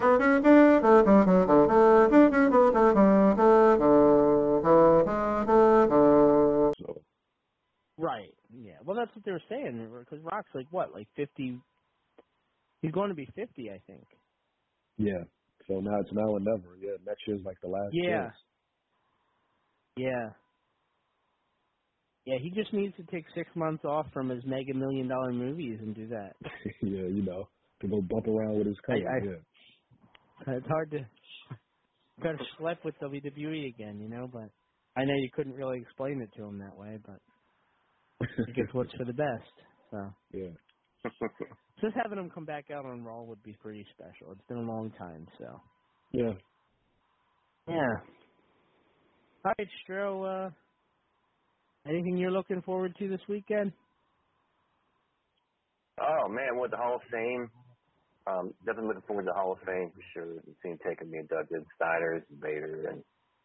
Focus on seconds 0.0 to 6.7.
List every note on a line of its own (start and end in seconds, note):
0.00 0.18 B3
0.18 0.39 C#4
0.43 0.82 D4
0.82 1.03 A3
1.05 1.25 G3
1.25 1.46 F#3
1.46 1.67 D3
1.67 2.09 A3
2.10 2.30 D4
2.30 2.50 C#4
2.50 2.71 B3
2.73 2.94 A3
2.94 3.36 G3
3.36 3.78 A3
3.78 4.62 D3
4.62 5.04 E3
5.05 5.45 G#3
5.45 5.87 A3
5.88 6.72 D3